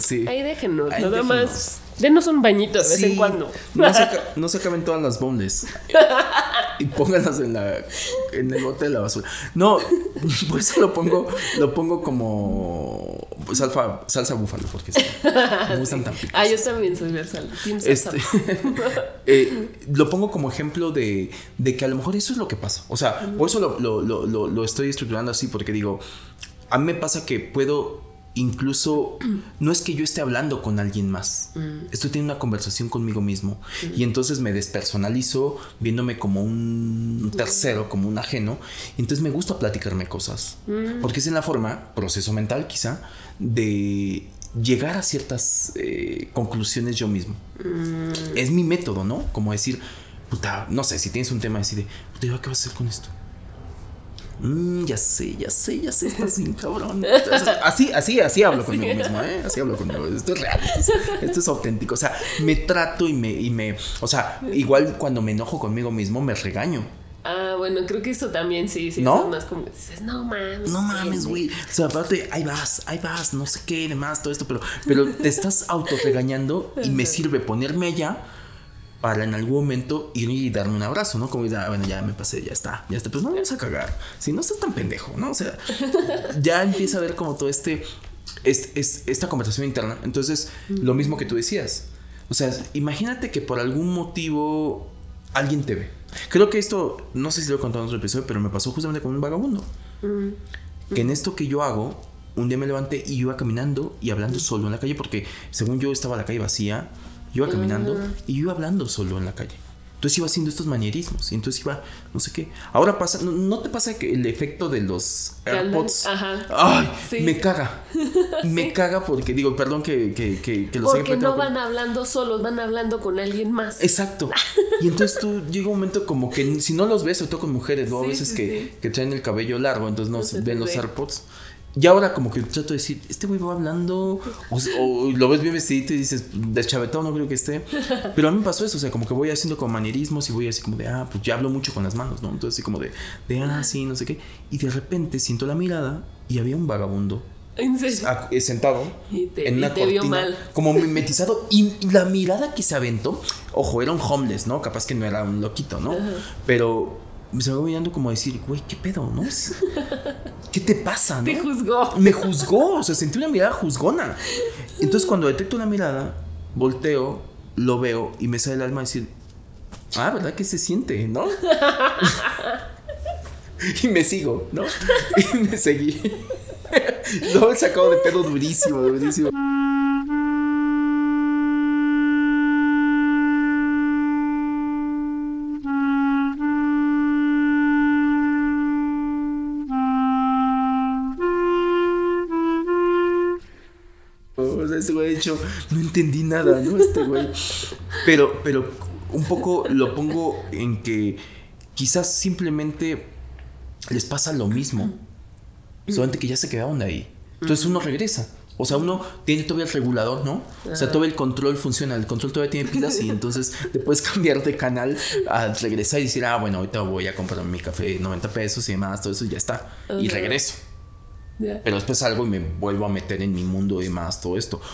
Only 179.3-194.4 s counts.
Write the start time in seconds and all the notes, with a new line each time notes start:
179.30 C#4
180.05 D4
185.61 C#4
186.36 D4
189.66 C4
191.17 F4
192.27 E4
192.64 F4